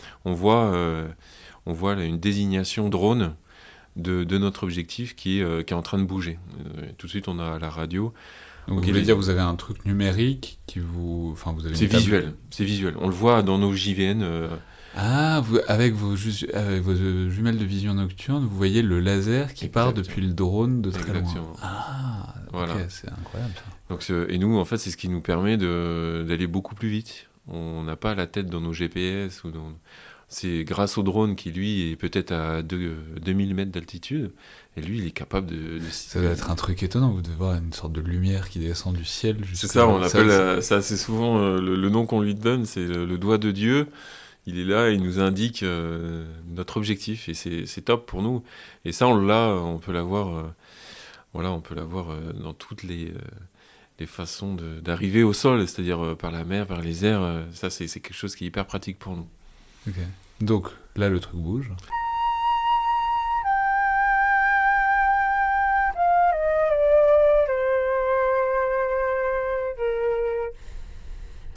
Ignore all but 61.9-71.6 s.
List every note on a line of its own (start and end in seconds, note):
61.90 63.43 A#5
63.43 65.93 G5
65.94 66.31 F5
66.31 66.70 D#5
66.70 67.47 D5
67.47 69.76 C5
69.76 70.53 A#4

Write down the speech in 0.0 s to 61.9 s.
on voit, euh, on voit là, une désignation drone de, de notre objectif qui est, euh, qui est en train de bouger. Euh, tout de suite, on a la radio. Donc, vous voulez dire, vous avez un truc numérique qui vous. Enfin, vous avez C'est visuel, c'est visuel. On le voit dans nos JVN. euh, Ah, vous, avec, vos, ju- avec vos euh, jumelles de vision nocturne, vous voyez le laser qui part depuis le drone de très Exactement. loin. Ah, Voilà. c'est incroyable ça. Donc, et nous, en fait, c'est ce qui nous permet d'aller beaucoup plus vite. On n'a pas la tête dans nos GPS ou dans. C'est grâce au drone qui, lui, est peut-être à deux- 2000 mètres d'altitude. Et lui, il est capable de. de- Ça doit être un truc étonnant, vous devez voir une sorte de lumière qui descend du ciel. C'est ça, on appelle ça- euh, ça, c'est souvent euh, le, le nom qu'on lui donne, c'est le, le doigt de Dieu. Il est là, il nous indique euh, notre objectif et c'est c'est top pour nous. Et ça, on l'a, on peut l'avoir, euh, voilà, on peut l'avoir euh, dans toutes les, euh, les façons d'arriver au sol, c'est-à-dire euh, par la mer, par les airs. euh, ça, c'est quelque chose qui est hyper pratique pour nous. Donc, Là, le truc bouge.